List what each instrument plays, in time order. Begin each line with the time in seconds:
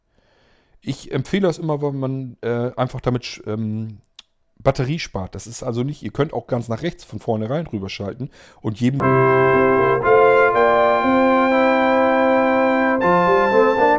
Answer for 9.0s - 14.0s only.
9.00 tuba C3, trombone E4, horn G4, trumpet C5
9.53 tuba C4
9.78 tuba A#3
10.02 tuba A3, trombone F4, horn C5, trumpet F5
10.52 tuba A#3, horn D5, trumpet G5
11.02 tuba C4, horn C5
11.50 trombone E4
13.00 tuba F3, trombone F4, trumpet A5
13.26 tuba G3
13.50 tuba A3, trombone C4
13.77 tuba A#3, trombone D4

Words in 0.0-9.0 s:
Ich empfehle das immer, weil man äh, einfach damit ähm, Batterie spart. Das ist also nicht, ihr könnt auch ganz nach rechts von vornherein rüberschalten und jedem